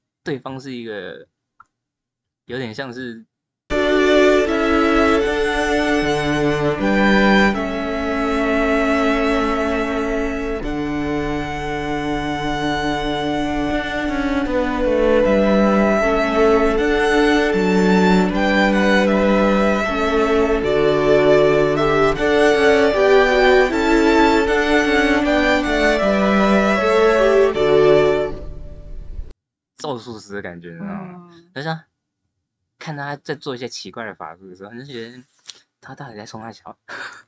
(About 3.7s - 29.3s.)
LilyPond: <<
  \new Staff \with { instrumentName = "violin" } { \time 4/4 \tempo 4 = 78 d''4 e''4 fis''2 | g''4 e''2.~ | e''4 fis''2.~ | fis''2. e''4~ |
e''4 fis''4 a''4 g''8 fis''8 | e''2 d''4. e''8 | fis''4 g''4 a''4 fis''4 | g''8 fis''8 e''2 d''4 | }
  \new Staff \with { instrumentName = "violin" } { \time 4/4 a'1 | b'4 a'2.~ | a'1~ | a'2 b'2 |
a'2. b'4~ | b'4 a'2. | d''2 a'2 | d''2 cis''4 a'4 | }
  \new Staff \with { instrumentName = "viola" } { \time 4/4 fis'4 e'4 d'2~ | d'4 cis'2.~ | cis'4 d'2.~ | d'1 |
cis'4 d'2.~ | d'4 cis'4 fis'4. g'8 | a'4 g'8 fis'8 e'4 d'4~ | d'4 b'4 a'8 g'8 fis'4 | }
  \new Staff \with { instrumentName = "cello" } { \time 4/4 d'4 cis'4 d'4 d4 | g4 a2.~ | a4 d2.~ | d4 d'8 cis'8 b8 a8 g4 |
a4 d'4 fis4 g4~ | g4 a4 d2 | d'8 cis'8 b4 cis'4 d'8 cis'8 | b8 a8 g4 a4 d4 | }
>>